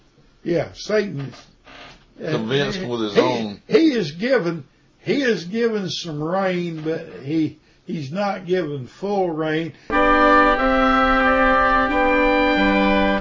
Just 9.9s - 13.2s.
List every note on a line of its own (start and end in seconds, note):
9.90 10.57 B3
9.90 10.57 D4
9.90 12.54 G4
9.90 10.57 D5
10.57 11.88 C4
10.57 11.89 C4
10.57 11.23 E5
11.24 11.89 D5
11.88 12.55 B3
11.88 13.20 D4
11.88 13.21 G5
12.55 13.21 G3
12.55 13.21 B4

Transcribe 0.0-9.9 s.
Yeah, Satan is uh, Convinced with his he, own- He is given he is given some reign, but he he's not given full reign.